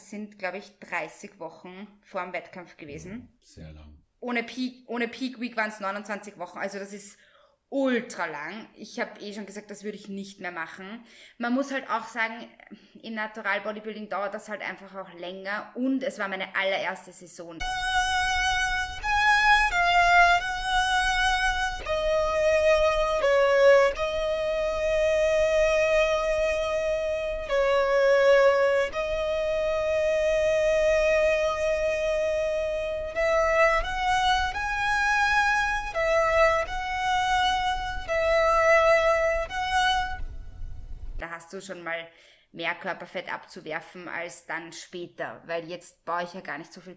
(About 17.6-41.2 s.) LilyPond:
\new Staff \with { instrumentName = "violin" } { \time 4/4 \tempo 4 = 85 fis''2 gis''4 f''4 | fis''2 dis''2 | cis''4 dis''2.~ | dis''2 cis''2 |
dis''1~ | dis''2 e''4 fis''4 | gis''2 e''4 fis''4~ | fis''4 e''2 fis''4 | }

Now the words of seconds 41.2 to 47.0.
Da hast du schon mal mehr Körperfett abzuwerfen als dann später, weil jetzt baue ich ja gar nicht so viel